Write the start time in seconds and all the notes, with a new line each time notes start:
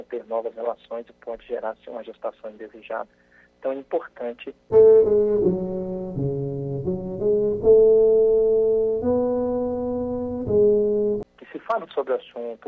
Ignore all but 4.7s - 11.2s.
4.71 A3
5.05 G#3
5.43 F#3
6.16 C#3
6.84 F#3
7.19 G#3
7.62 A3
9.02 B3
10.47 G#3